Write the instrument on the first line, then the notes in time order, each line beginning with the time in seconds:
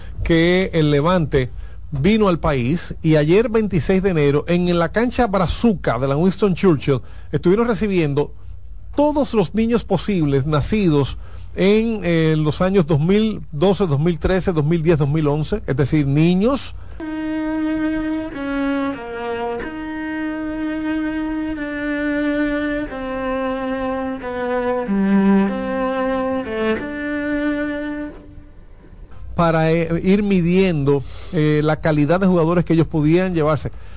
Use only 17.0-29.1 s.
cello
17.00 D#4
18.34 C#4
18.94 A#3
19.63 D#4
21.56 D4
22.90 C4
24.21 B3
24.86 G3
25.48 C4
26.44 A3
26.79 D4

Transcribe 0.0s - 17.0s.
que el Levante vino al país y ayer 26 de enero en la cancha Brazuca de la Winston Churchill estuvieron recibiendo todos los niños posibles nacidos en eh, los años 2012, 2013, 2010, 2011, es decir, niños